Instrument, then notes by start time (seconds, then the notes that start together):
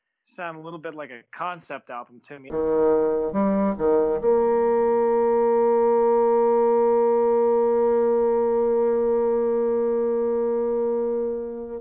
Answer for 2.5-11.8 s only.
bassoon
2.50 D#3
3.32 G3
3.78 D#3
4.21 A#3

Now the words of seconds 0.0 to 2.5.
sound a little bit like a concept album to me.